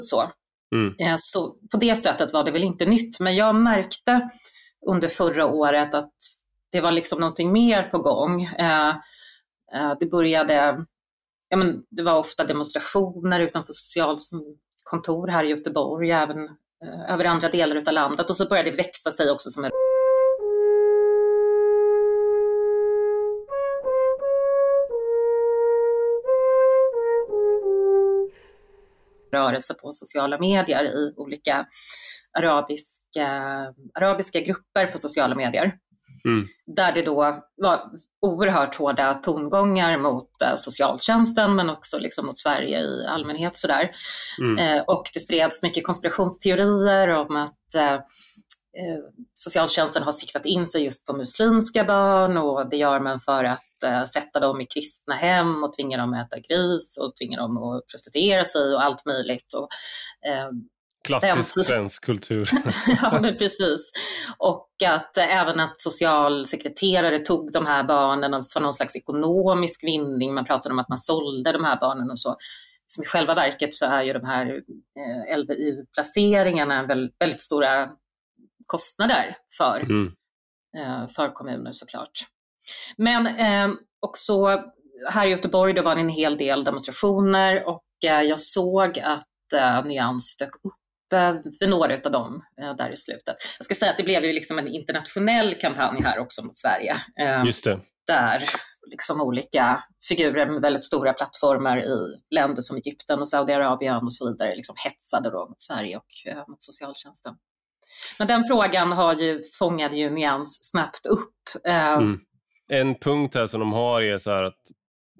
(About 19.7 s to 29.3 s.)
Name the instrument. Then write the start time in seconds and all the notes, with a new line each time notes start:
horn
19.70 C5
20.39 G#4
23.48 C#5
23.84 C5
24.19 C#5
24.89 A#4
26.24 C5
26.93 A#4
27.29 G#4
27.61 G4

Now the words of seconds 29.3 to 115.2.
rörelse på sociala medier i olika arabiska, eh, arabiska grupper på sociala medier. Mm. Där det då var oerhört hårda tongångar mot uh, socialtjänsten men också liksom mot Sverige i allmänhet. Sådär. Mm. Uh, och det spreds mycket konspirationsteorier om att uh, socialtjänsten har siktat in sig just på muslimska barn och det gör man för att eh, sätta dem i kristna hem och tvinga dem att äta gris och tvinga dem att prostituera sig och allt möjligt. Och, eh, Klassisk svensk kultur. ja, men precis. Och att eh, även att socialsekreterare tog de här barnen för någon slags ekonomisk vinning. Man pratade om att man sålde de här barnen och så. Som I själva verket så är ju de här eh, LVU-placeringarna väldigt, stora kostnader för, mm. eh, för kommuner såklart. Men också här i Göteborg då var det en hel del demonstrationer och jag såg att Nyans dök upp vid några av dem eh, där i slutet. Jag ska säga att det blev ju liksom en internationell kampanj här också mot Sverige. Eh, Just det. Där liksom olika figurer med väldigt stora plattformar i länder som Egypten och Saudiarabien och så vidare liksom hetsade då mot Sverige och eh, mot socialtjänsten. Men den frågan har ju, fångade ju Nyans snabbt upp. Mm en punkt här som de har är så här att